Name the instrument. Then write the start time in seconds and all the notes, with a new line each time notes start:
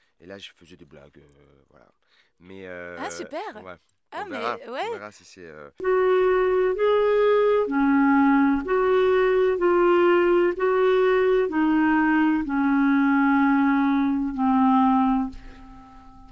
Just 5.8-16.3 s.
clarinet
5.80 F#4
6.75 G#4
7.67 C#4
8.64 F#4
9.57 F4
10.56 F#4
11.48 D#4
12.44 C#4
14.34 C4